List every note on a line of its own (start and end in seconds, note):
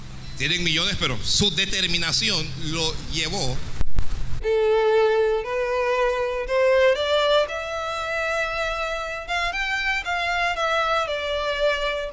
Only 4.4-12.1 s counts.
4.43 5.44 A4
5.44 6.46 B4
6.47 6.95 C5
6.95 7.46 D5
7.48 9.27 E5
9.27 9.52 F5
9.52 10.03 G5
10.04 10.56 F5
10.56 11.07 E5
11.07 12.09 D5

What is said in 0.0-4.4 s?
Tienen millones, pero su determinación lo llevó